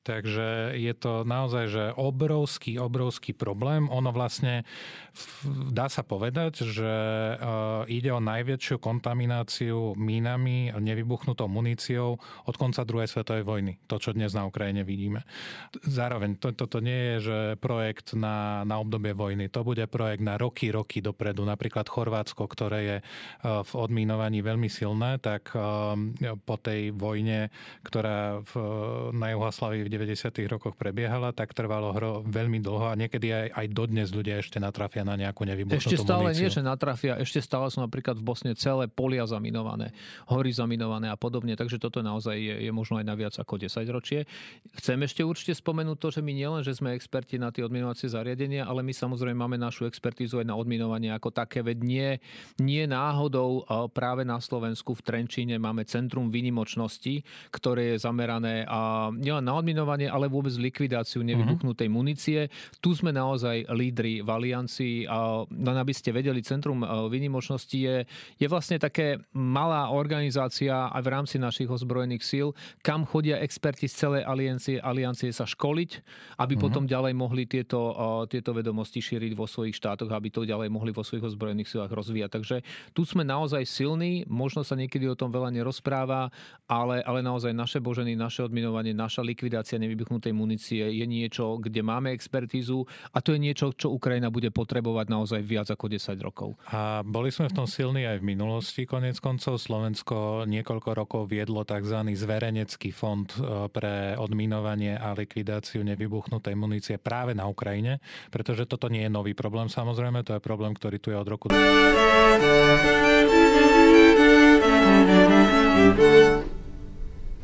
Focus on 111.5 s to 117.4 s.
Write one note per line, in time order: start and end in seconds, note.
111.50 111.94 D4
111.50 112.84 A4
111.50 111.91 D5
111.50 111.95 F#5
111.91 112.39 A3
111.91 112.35 C#5
111.91 112.39 E5
112.39 112.83 D3
112.39 112.83 D5
112.39 113.02 F#5
112.83 113.26 D4
112.83 113.30 D4
112.83 115.71 A4
113.02 113.24 G5
113.26 114.15 C#4
113.26 113.51 E4
113.26 113.93 A5
113.51 113.73 D4
113.73 114.16 E4
113.93 114.15 G5
114.16 114.60 D4
114.16 114.60 F#5
114.60 114.83 A3
114.60 115.07 C#4
114.60 115.05 E5
114.84 115.05 G3
115.05 115.26 F#3
115.05 115.48 D4
115.05 115.29 D5
115.26 115.48 G3
115.26 115.96 E5
115.48 115.72 A3
115.48 115.92 C#4
115.73 115.95 G2
115.73 115.96 G4
115.95 116.40 D3
115.95 116.41 A3
115.95 116.41 A4
115.95 116.43 F#5